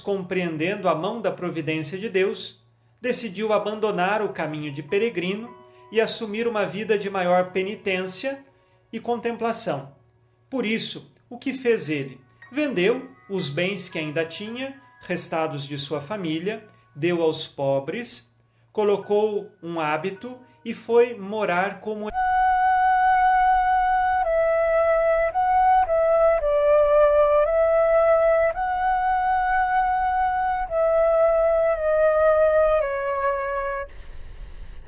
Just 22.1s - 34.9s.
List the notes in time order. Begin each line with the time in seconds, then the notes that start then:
22.10 F#5
24.23 E5
25.31 F#5
25.86 E5
26.40 D5
27.45 E5
28.53 F#5
30.68 E5
31.75 D#5
32.80 C#5